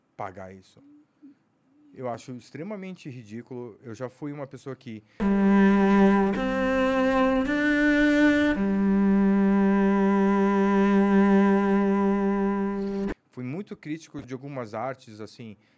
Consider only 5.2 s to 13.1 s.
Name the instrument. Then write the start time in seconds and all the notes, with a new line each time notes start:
cello
5.20 G3
6.35 C4
7.45 D4
8.55 G3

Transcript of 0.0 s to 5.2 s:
pagar isso. Eu acho extremamente ridículo. Eu já fui uma pessoa que